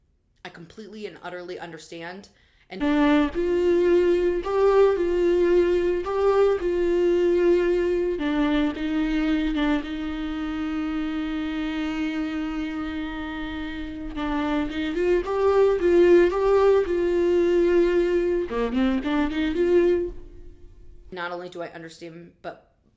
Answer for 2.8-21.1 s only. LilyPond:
\new Staff \with { instrumentName = "viola" } { \time 4/4 \tempo 4 = 111 d'4 f'2 g'4 | f'2 g'4 f'4~ | f'2 d'4 dis'4~ | dis'8 d'8 dis'2.~ |
dis'1~ | dis'4 d'4 dis'8 f'8 g'4 | f'4 g'4 f'2~ | f'4 ais8 c'8 d'8 dis'8 f'4 | }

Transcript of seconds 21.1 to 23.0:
not only do I understand, but